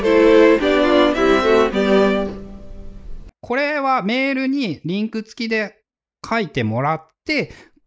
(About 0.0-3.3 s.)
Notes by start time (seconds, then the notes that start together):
0.00 A3 E4 A4 C5
0.59 B3 D4 G4 D5
0.83 F4
1.14 G3 C4 E4 E5
1.41 A3 F#4
1.71 G3 B3 G4 D5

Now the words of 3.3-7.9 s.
これはメールにリンク付きで書いてもらって、